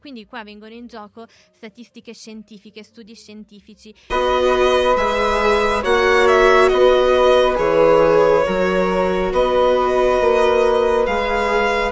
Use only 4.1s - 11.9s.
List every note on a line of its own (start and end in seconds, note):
4.10 4.95 B3
4.10 4.96 F#4
4.10 5.82 B4
4.10 4.96 D#5
4.96 5.83 G#3
4.96 5.83 G#4
4.96 5.83 E5
5.82 6.71 A#3
5.82 7.54 F#4
5.82 6.69 C#5
5.82 6.27 F#5
6.27 6.68 E5
6.68 7.58 B3
6.68 8.45 B4
6.68 7.55 D#5
7.54 8.45 E3
7.54 8.41 G#4
7.54 9.32 C#5
8.45 9.32 F#3
8.45 11.06 F#4
8.45 9.32 A#4
9.32 10.19 B3
9.32 11.91 B4
9.32 11.05 D#5
10.20 11.07 A#3
11.05 11.91 G#3
11.05 11.91 G#4
11.05 11.91 F5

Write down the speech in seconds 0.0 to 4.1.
Quindi qua vengono in gioco statistiche scientifiche, studi scientifici